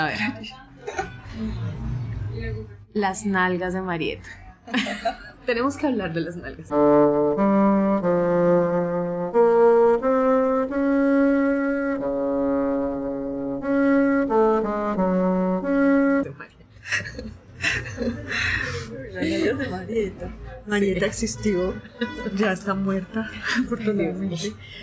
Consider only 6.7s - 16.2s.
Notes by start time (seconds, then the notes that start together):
6.70 D3
7.36 G3
8.01 F3
9.32 A#3
10.01 C4
10.69 C#4
11.99 C#3
13.60 C#4
14.29 A3
14.62 G#3
14.96 F#3
15.61 C#4